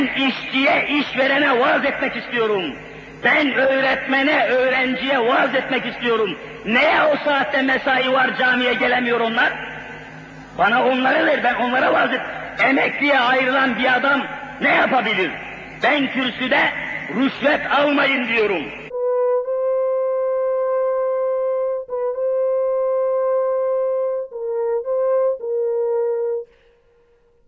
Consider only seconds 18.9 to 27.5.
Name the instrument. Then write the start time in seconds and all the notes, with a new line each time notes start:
horn
18.90 B4
19.44 C5
21.88 B4
22.14 C5
24.31 A#4
24.84 C5
25.39 A#4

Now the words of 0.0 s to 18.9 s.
işçiye, işverene vaaz etmek istiyorum. Ben öğretmene, öğrenciye vaaz etmek istiyorum. Neye o saatte mesai var camiye gelemiyor onlar? Bana onları ver, ben onlara vaaz et. Emekliye ayrılan bir adam ne yapabilir? Ben kürsüde rüşvet almayın diyorum